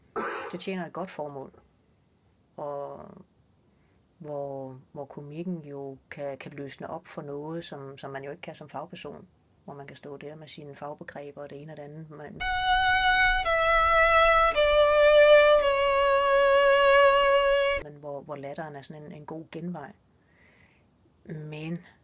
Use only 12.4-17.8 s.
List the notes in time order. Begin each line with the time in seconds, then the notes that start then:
12.40 F#5
13.45 E5
14.54 D5
15.61 C#5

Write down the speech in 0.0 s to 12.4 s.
det tjener et godt formål. Og hvor, hvor komikken jo kan, kan løsne op for noget, som, som man jo ikke kan som fagperson. Hvor man kan stå der med sine fagbegreber og det ene og det andet, men,